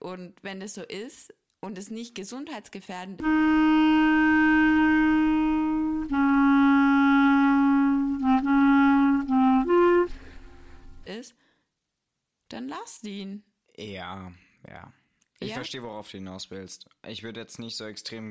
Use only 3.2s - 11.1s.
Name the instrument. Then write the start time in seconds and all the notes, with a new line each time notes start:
clarinet
3.20 D#4
6.09 C#4
8.20 C4
8.41 C#4
9.26 C4
9.65 F4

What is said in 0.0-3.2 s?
Und wenn es so ist und es nicht gesundheitsgefährdend